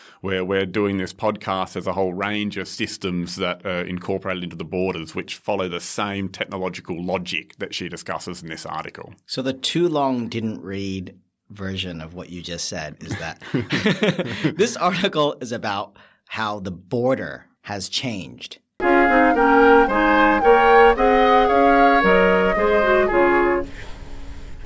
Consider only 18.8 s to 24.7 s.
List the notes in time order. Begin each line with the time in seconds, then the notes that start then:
18.80 C#4 F4 G#4 F5
19.08 C4 D#4
19.33 A#3 C#4 A#4 G5
19.87 G#3 D#4 C5 G#5
20.40 A#3 A#4 C#5 G5
20.95 C4 G#4 D#5 F#5
21.48 C#4 C#5 F5
22.01 F#3 A#4 D#5
22.55 G#3 G#4 C5
22.82 F#4
23.06 C#3 F4 G#4 C#5